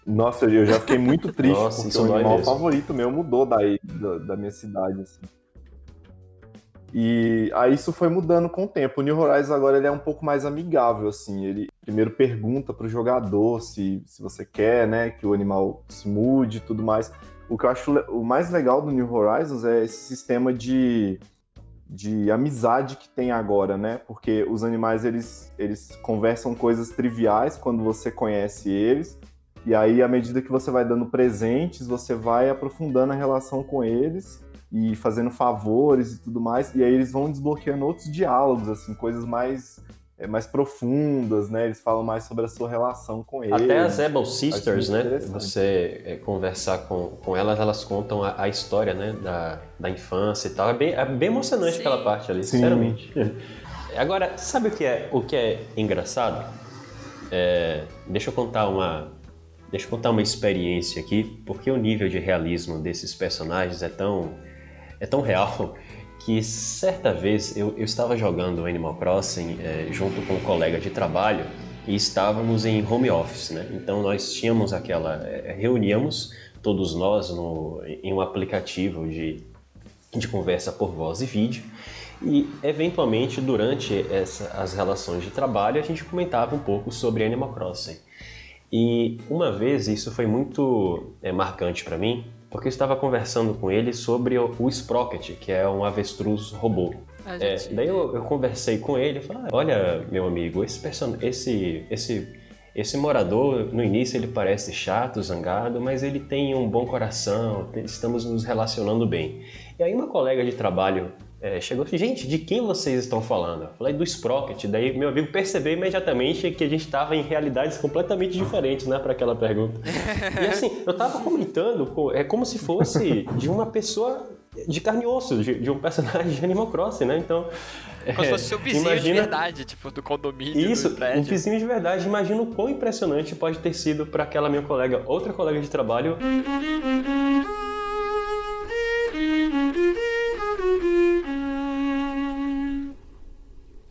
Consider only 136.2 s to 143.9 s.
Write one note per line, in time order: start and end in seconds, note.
136.20 136.41 C4
136.44 136.61 C#4
136.61 136.81 D#4
136.81 137.02 C4
137.04 137.43 C#4
137.43 138.68 G#4
138.69 139.11 A#4
139.13 139.50 D#4
139.50 139.71 C#4
139.74 139.95 F4
139.95 140.37 A#4
140.37 140.58 G#4
140.58 140.79 F#4
140.81 141.23 F4
141.24 142.91 C#4